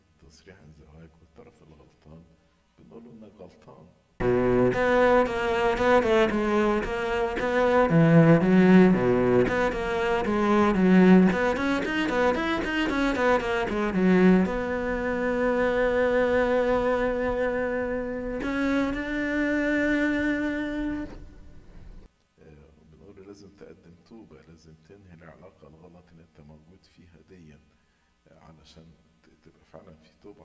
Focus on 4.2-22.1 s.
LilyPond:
\new Staff \with { instrumentName = "cello" } { \time 4/4 \tempo 4 = 114 b,4 b4 ais4 b8 a8 | gis4 ais4 b4 e4 | fis4 b,4 b8 ais4 gis8~ | gis8 fis4 b8 cis'8 dis'8 b8 e'8 |
dis'8 cis'8 b8 ais8 gis8 fis4 b8~ | b1~ | b2. cis'4 | d'1 | }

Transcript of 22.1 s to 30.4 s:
آه، بنقول له لازم تقدم توبة لازم تنهي العلاقة الغلط اللي أنت موجود فيها ديا. علشان تبقى فعلا في توبة